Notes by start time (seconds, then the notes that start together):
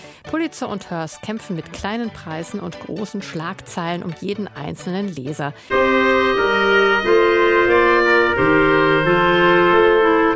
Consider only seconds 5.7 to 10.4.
5.70 C4 G4 C5 D#5
6.37 G3 A#4
7.03 A3 F4 C5
7.66 A#3 D5
8.05 A#4
8.35 D#3 G4 C5
9.04 F3 F4 A4
9.70 A3
10.01 E4